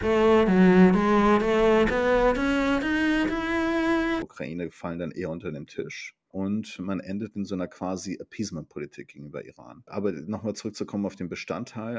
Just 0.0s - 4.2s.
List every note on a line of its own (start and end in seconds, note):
0.02 0.47 A3
0.47 0.94 F#3
0.94 1.40 G#3
1.40 1.87 A3
1.89 2.35 B3
2.35 2.81 C#4
2.81 3.28 D#4
3.28 4.22 E4